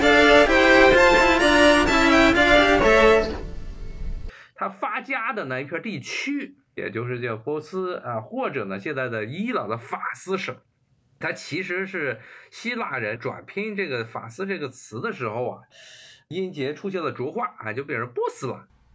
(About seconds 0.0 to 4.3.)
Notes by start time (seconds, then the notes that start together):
0.00 D4 A4 D5 F5
0.45 E4 G4 C5 G5
0.91 F4 A5
1.19 E4
1.39 D4 D5 A#5
1.86 C#4 E4 E5 A5
2.11 G5
2.33 D4 F4 D5 F5
2.57 G4
2.77 A3 A4 C#5 E5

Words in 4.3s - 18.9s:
它发家的那一片地区，也就是叫波斯啊，或者呢现在的伊朗的法斯省，它其实是希腊人转拼这个法斯这个词的时候啊，音节出现了浊化啊，就变成波斯了。